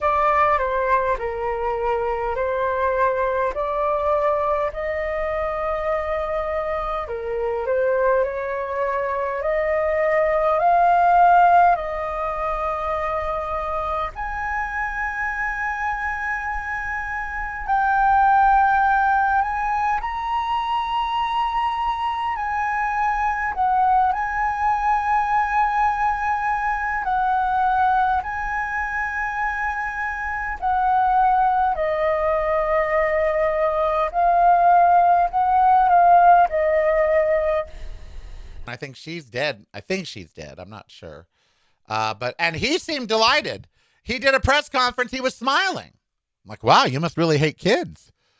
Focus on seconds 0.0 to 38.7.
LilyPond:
\new Staff \with { instrumentName = "flute" } { \time 4/4 \tempo 4 = 51 d''8 c''8 ais'4 c''4 d''4 | dis''2 ais'8 c''8 cis''4 | dis''4 f''4 dis''2 | gis''2. g''4~ |
g''8 gis''8 ais''2 gis''4 | fis''8 gis''2~ gis''8 fis''4 | gis''2 fis''4 dis''4~ | dis''4 f''4 fis''8 f''8 dis''4 | }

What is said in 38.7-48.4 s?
I think she's dead. I think she's dead. I'm not sure. Uh, but and he seemed delighted. He did a press conference. He was smiling. I'm like, wow, you must really hate kids.